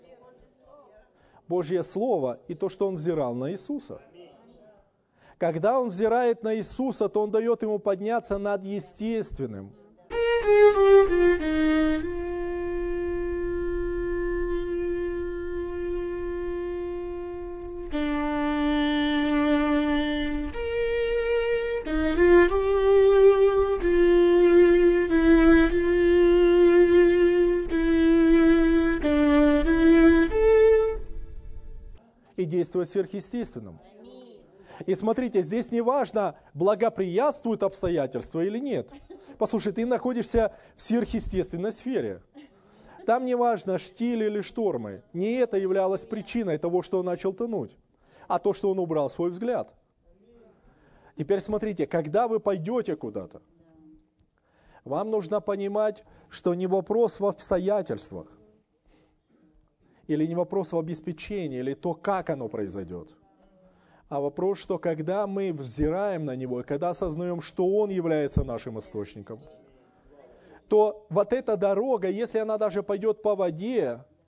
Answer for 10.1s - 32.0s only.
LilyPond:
\new Staff \with { instrumentName = "viola" } { \time 4/4 \tempo 4 = 92 ais'8 gis'8 g'8 f'8 dis'4 f'4~ | f'1~ | f'1 | d'1 |
ais'2 dis'8 f'8 g'4~ | g'4 f'2 e'4 | f'2. e'4~ | e'4 d'4 e'4 a'4 | }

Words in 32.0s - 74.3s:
и действовать сверхъестественным. И смотрите, здесь не важно, благоприятствуют обстоятельства или нет. Послушай, ты находишься в сверхъестественной сфере. Там не важно, штиль или штормы. Не это являлось причиной того, что он начал тонуть, а то, что он убрал свой взгляд. Теперь смотрите, когда вы пойдете куда-то, вам нужно понимать, что не вопрос в обстоятельствах, или не вопрос в обеспечении, или то, как оно произойдет, а вопрос, что когда мы взираем на Него, и когда осознаем, что Он является нашим источником, то вот эта дорога, если она даже пойдет по воде,